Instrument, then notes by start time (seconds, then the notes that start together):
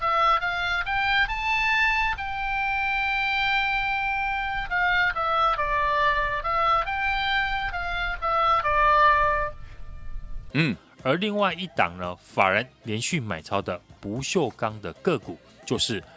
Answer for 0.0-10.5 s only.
oboe
0.00 E5
0.40 F5
0.85 G5
1.28 A5
2.17 G5
4.69 F5
5.14 E5
5.57 D5
6.43 E5
6.85 G5
7.72 F5
8.21 E5
8.63 D5